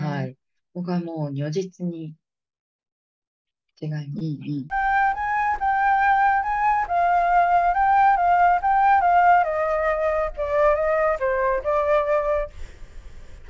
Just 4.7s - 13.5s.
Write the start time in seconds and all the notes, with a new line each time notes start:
4.70 G5
5.14 G#5
5.59 G5
6.42 G#5
6.88 F5
7.73 G5
8.16 F5
8.62 G5
9.00 F5
9.44 D#5
10.36 D5
10.75 D#5
11.19 C5
11.63 D5